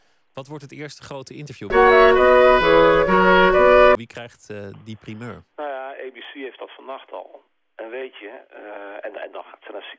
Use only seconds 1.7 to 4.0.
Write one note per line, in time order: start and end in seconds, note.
1.70 2.17 A#3
1.70 2.60 F#4
1.70 2.14 C#5
1.70 1.90 F#5
1.90 2.13 E5
2.14 2.59 B3
2.14 3.05 B4
2.14 2.60 D#5
2.59 3.05 E3
2.59 3.06 G#4
2.59 3.52 C#5
3.06 3.52 F#3
3.06 3.95 F#4
3.06 3.52 A#4
3.52 3.95 B3
3.52 3.95 B4
3.52 3.95 D5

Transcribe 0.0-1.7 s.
Wat wordt het eerste grote interview?